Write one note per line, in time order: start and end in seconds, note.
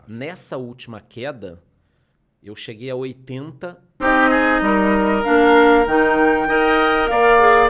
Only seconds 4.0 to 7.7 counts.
4.00 4.61 C4
4.00 5.23 D#4
4.00 4.30 G4
4.00 5.24 D#5
4.30 4.61 G#4
4.61 5.23 G3
4.61 6.48 A#4
5.23 5.86 A#3
5.23 5.85 D4
5.23 5.86 F5
5.86 6.47 D#3
5.86 6.47 D#4
5.86 7.07 G5
6.47 7.09 D#4
6.47 7.38 A#4
6.47 7.10 D#5
7.07 7.69 A#3
7.07 7.69 D5
7.07 7.69 F5
7.38 7.69 G#4